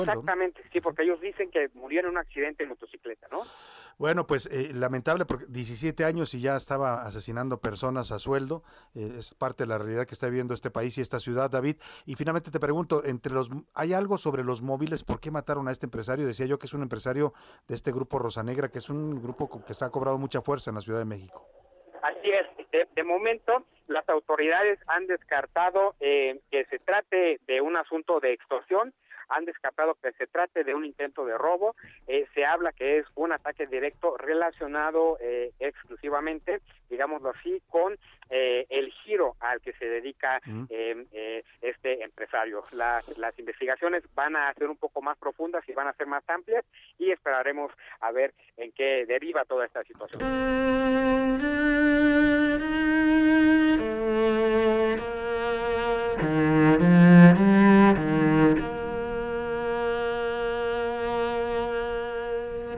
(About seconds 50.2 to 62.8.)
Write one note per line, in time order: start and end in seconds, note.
50.20 51.39 C4
51.39 52.59 D4
52.59 53.78 D#4
53.78 54.97 A3
54.97 56.17 A#3
56.21 56.79 D#3
56.79 57.35 F3
57.35 57.95 G3
57.96 58.56 D#3
58.59 62.77 A#3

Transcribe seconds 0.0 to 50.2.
¿no? Exactamente, sí, porque ellos dicen que murió en un accidente en motocicleta, ¿no? Bueno, pues eh, lamentable porque 17 años y ya estaba asesinando personas a sueldo. eh, es parte de la realidad que está viviendo este país y esta ciudad, David. Y finalmente te pregunto, entre los ¿hay algo sobre los móviles? ¿Por qué mataron a este empresario? Decía yo que es un empresario de este grupo Rosa Negra, que es un grupo que se ha cobrado mucha fuerza en la Ciudad de México. Así es, de, de momento las autoridades han descartado eh, que se trate de un asunto de extorsión, han descartado que se trate de un intento de robo, eh, se habla que es un ataque directo relacionado eh, exclusivamente, digámoslo así, con eh, el giro al que se dedica eh, eh, este empresario. Las, las investigaciones van a ser un poco más profundas y van a ser más amplias y esperaremos a ver en qué deriva toda esta situación.